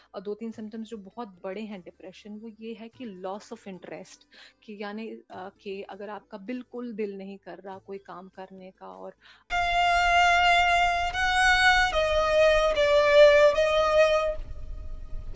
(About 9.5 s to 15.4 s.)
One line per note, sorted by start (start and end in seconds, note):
9.50 11.13 F5
11.13 11.92 F#5
11.92 12.73 D#5
12.75 13.54 D5
13.54 14.35 D#5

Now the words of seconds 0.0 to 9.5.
دو تین سمٹمس جو بہت بڑے ہیں ڈپریشن وہ یہ ہے کہ لاس آف انٹرسٹ کہ یعنی کہ اگر آپ کا بالکل دل نہیں کر رہا کوئی کام کرنے کا اور